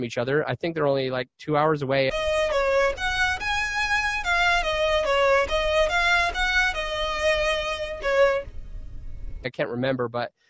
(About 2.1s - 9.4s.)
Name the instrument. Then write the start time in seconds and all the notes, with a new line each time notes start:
violin
2.10 D#5
2.51 C#5
2.97 F#5
3.39 G#5
4.23 F5
4.63 D#5
5.04 C#5
5.48 D#5
5.89 F5
6.34 F#5
6.73 D#5
8.02 C#5